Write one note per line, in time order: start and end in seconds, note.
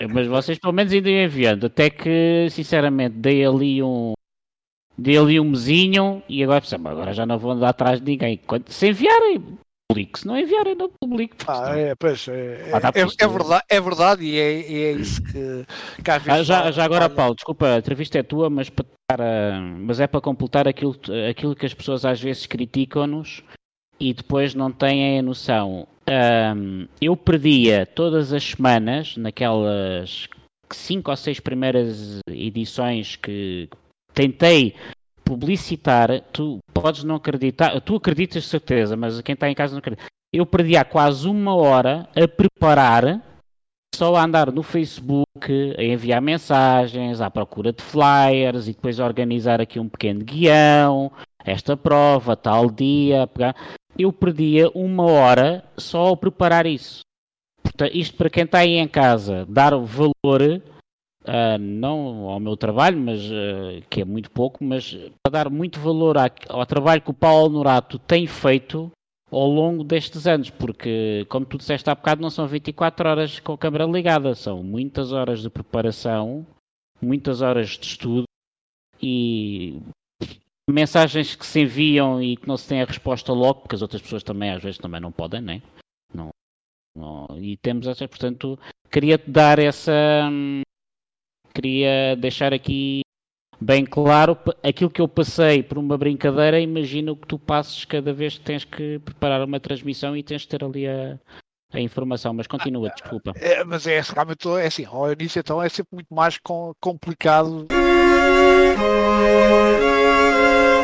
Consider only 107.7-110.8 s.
107.70 108.75 C#4
107.70 108.22 F4
107.70 108.75 C#5
107.70 108.75 F5
108.22 108.75 F#4
108.75 109.77 G#3
108.75 110.84 G#4
108.75 109.81 C5
108.75 109.80 D#5
109.77 110.83 C#4
109.77 110.32 C#5
109.77 110.84 F5
110.32 110.84 C5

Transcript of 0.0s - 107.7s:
Mas vocês pelo menos ainda iam enviando. Até que, sinceramente, dei ali um, dele um mesinho e agora agora já não vou andar atrás de ninguém. Quando, se enviarem, publico. Se não enviarem, não publico. Ah, é, pois, é, é, é, verdade, é verdade e é, é isso que, que. Ah, já, já agora, Paulo, desculpa, a entrevista é tua, mas, para, mas é para completar aquilo, aquilo que as pessoas às vezes criticam-nos e depois não têm a noção. Um, eu perdia todas as semanas, naquelas cinco ou seis primeiras edições que tentei publicitar, tu podes não acreditar, tu acreditas de certeza, mas quem está em casa não acredita. Eu perdi há quase uma hora a preparar, só a andar no Facebook, a enviar mensagens, à procura de flyers e depois a organizar aqui um pequeno guião, esta prova, tal dia. Eu perdia uma hora só a preparar isso. Portanto, isto para quem está aí em casa, dar valor Uh, não ao meu trabalho, mas uh, que é muito pouco, mas para dar muito valor ao trabalho que o Paulo Norato tem feito ao longo destes anos, porque, como tu disseste há bocado, não são 24 horas com a câmera ligada, são muitas horas de preparação, muitas horas de estudo e mensagens que se enviam e que não se tem a resposta logo, porque as outras pessoas também às vezes também não podem, né? não, não E temos essa, portanto, queria-te dar essa, hum, queria deixar aqui bem claro aquilo que eu passei por uma brincadeira. Imagino que tu passes cada vez que tens que preparar uma transmissão e tens de ter ali a, a informação, mas continua, desculpa. É, mas é realmente é assim, ao início então é sempre muito mais com, complicado